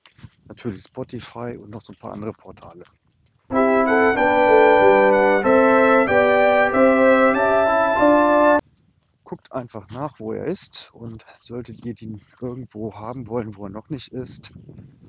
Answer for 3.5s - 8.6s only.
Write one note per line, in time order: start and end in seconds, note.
3.50 4.14 C4
3.50 4.14 E4
3.50 3.86 G4
3.50 3.86 E5
3.86 4.16 A4
3.86 4.16 F#5
4.14 4.47 B3
4.14 5.42 D4
4.14 5.42 B4
4.14 5.12 G5
4.47 4.79 A3
4.80 5.43 G3
5.12 5.43 F#5
5.42 6.07 C4
5.42 6.06 A4
5.42 6.06 C5
5.42 6.07 E5
6.06 6.72 B3
6.06 7.66 G4
6.06 6.70 D5
6.06 6.71 G5
6.71 7.32 C4
6.71 7.35 C5
6.71 7.34 E5
7.32 7.96 C#4
7.32 7.99 E5
7.32 8.59 A5
7.66 7.95 E4
7.95 8.59 D4
7.95 8.58 F4
7.95 8.59 D5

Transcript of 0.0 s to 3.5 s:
Natürlich Spotify und noch so ein paar andere Portale